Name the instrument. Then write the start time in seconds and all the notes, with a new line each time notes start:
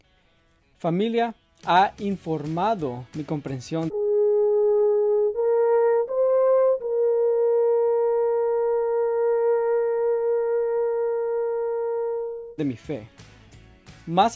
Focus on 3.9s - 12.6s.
horn
3.90 G#4
5.34 A#4
6.08 C5
6.80 A#4